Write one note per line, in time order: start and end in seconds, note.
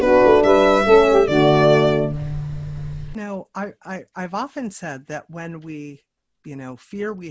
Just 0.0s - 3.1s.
0.00 0.21 B3
0.00 0.85 D4
0.00 0.44 F#4
0.00 0.43 B4
0.25 0.44 A3
0.43 0.86 G3
0.43 0.86 B4
0.43 1.27 E5
0.85 1.28 A3
0.85 1.27 C#4
0.85 1.07 A4
1.09 1.27 G4
1.27 2.13 D3
1.27 2.15 A3
1.27 2.12 F#4
1.27 2.11 D5